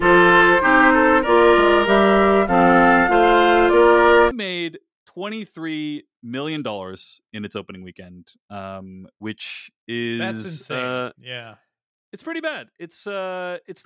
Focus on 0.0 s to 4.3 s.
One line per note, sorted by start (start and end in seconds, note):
0.00 0.60 F3
0.00 0.59 F4
0.00 0.62 A4
0.00 1.23 C5
0.60 1.25 C4
0.60 1.22 D#4
0.60 0.93 G4
0.93 1.22 A4
1.22 1.57 A#3
1.22 1.85 F4
1.22 2.45 A#4
1.22 1.85 D5
1.57 1.86 G#3
1.85 2.48 G3
1.85 2.47 G4
1.85 2.47 E5
2.47 3.09 F3
2.47 3.08 C4
2.47 3.10 A4
2.47 3.68 F5
3.08 3.70 A3
3.08 4.31 F4
3.08 3.72 C5
3.68 4.31 A#3
3.68 4.31 A#4
3.68 4.30 D5